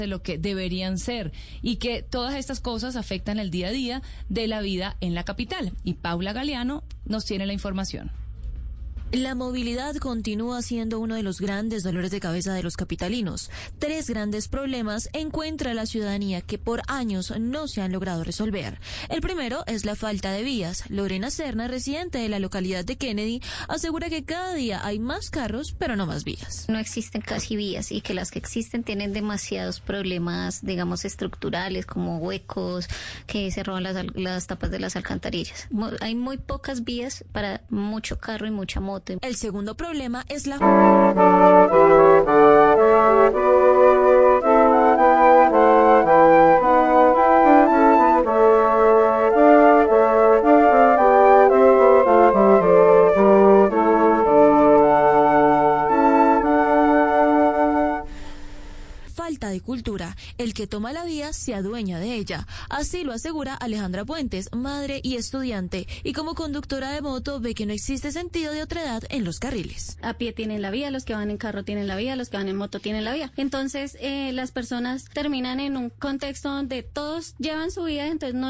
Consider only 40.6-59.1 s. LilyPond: <<
  \new Staff \with { instrumentName = "flute" } { \time 4/4 \tempo 4 = 110 a'4 d''4 e''4 fis''4 | e''4 d''2 e''8 fis''8 | g''4 fis''4 g''4 fis''4 | g''4 a''4 e''2 |
f''4 e''4 f''4 g''4 | e''4 f''8 e''8 d''2 | cis''4 d''4 fis''2 | a''4 fis''2. | }
  \new Staff \with { instrumentName = "saxophone" } { \time 4/4 e'4 a'4 b'8 cis''8 d''4 | cis''4 b'2 a'4 | b'4 c''4 b'2~ | b'4 a'8 b'8 cis''2 |
d''4 cis''4 d''2 | c''2. ais'4 | a'1~ | a'1 | }
  \new Staff \with { instrumentName = "horn" } { \time 4/4 cis'4 d'4 g'4 a'4~ | a'8 g'8 fis'2 e'4~ | e'2. dis'4 | e'2 a'2~ |
a'2. g'4~ | g'4 f'8 g'8 a'4 g'4 | e'4 d'2. | e'4 d'2. | }
  \new Staff \with { instrumentName = "bassoon" } { \time 4/4 g4 fis4 e4 d4 | a4 b2 c'4 | b4 a4 e4 b4 | e'8 d'8 cis'8 b8 a2 |
d'4 a4 d'8 c'8 b4 | c'8 b8 a8 g8 f4 g4 | a4 d2. | cis'4 d'2. | }
>>